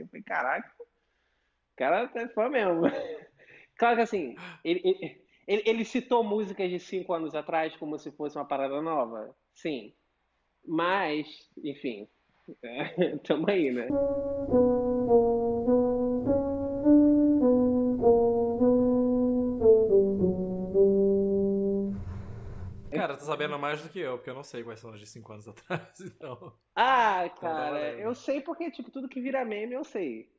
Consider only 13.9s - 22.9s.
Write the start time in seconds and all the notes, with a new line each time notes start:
13.90 C#4
14.50 B3
15.07 A#3
15.66 B3
16.26 C#4
16.83 D4
17.40 B3
18.01 A#3
18.59 B3
19.60 A3
19.88 G3
20.20 F#3
20.72 G3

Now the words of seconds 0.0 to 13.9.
Eu falei, caraca, cara é fã mesmo. claro que assim, ele, ele, ele, ele citou músicas de cinco anos atrás como se fosse uma parada nova. Sim. Mas, enfim, é, tamo aí, né?